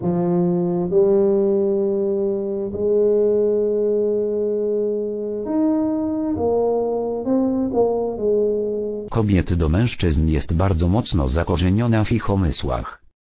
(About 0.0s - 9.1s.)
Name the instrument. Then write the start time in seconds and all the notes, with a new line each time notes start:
tuba
0.02 F3
0.90 G3
2.73 G#3
5.45 D#4
6.36 A#3
7.24 C4
7.73 A#3
8.17 G#3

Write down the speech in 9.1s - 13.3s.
kobiet do mężczyzn jest bardzo mocno zakorzeniona w ich umysłach.